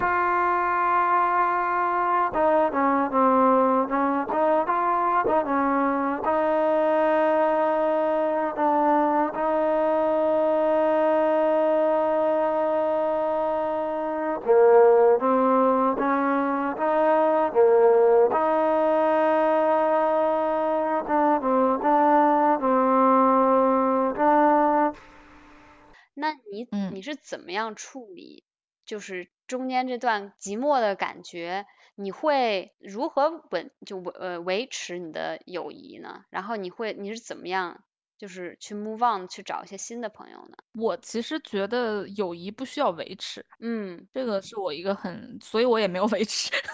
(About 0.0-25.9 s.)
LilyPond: \new Staff \with { instrumentName = "trombone" } { \time 4/4 \tempo 4 = 77 f'2. dis'8 cis'8 | c'4 cis'8 dis'8 f'8. dis'16 cis'4 | dis'2. d'4 | dis'1~ |
dis'2~ dis'8 ais4 c'8~ | c'8 cis'4 dis'4 ais4 dis'8~ | dis'2. d'8 c'8 | d'4 c'2 d'4 | }